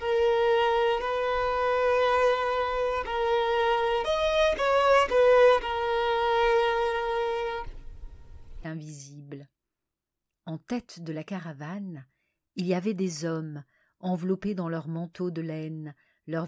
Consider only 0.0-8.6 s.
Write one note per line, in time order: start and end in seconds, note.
0.00 1.00 A#4
1.00 3.04 B4
3.06 4.04 A#4
4.04 4.55 D#5
4.58 5.08 C#5
5.09 5.60 B4
5.61 7.64 A#4